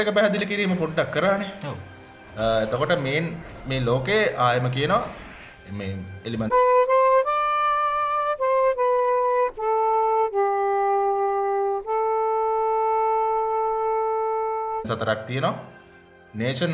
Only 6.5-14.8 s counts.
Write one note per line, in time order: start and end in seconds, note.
6.50 6.86 B4
6.86 7.24 C5
7.24 8.38 D5
8.38 8.75 C5
8.75 9.51 B4
9.57 10.30 A4
10.30 11.82 G4
11.84 14.84 A4